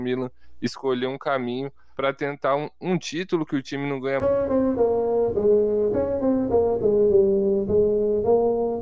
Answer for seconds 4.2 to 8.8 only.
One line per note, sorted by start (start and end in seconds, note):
4.20 4.48 C#4
4.48 4.76 C4
4.76 5.34 A#3
5.35 5.93 G#3
5.93 6.20 C#4
6.20 6.49 C4
6.50 6.79 A#3
6.81 7.10 G#3
7.10 7.67 G3
7.67 8.24 G#3
8.24 8.81 A#3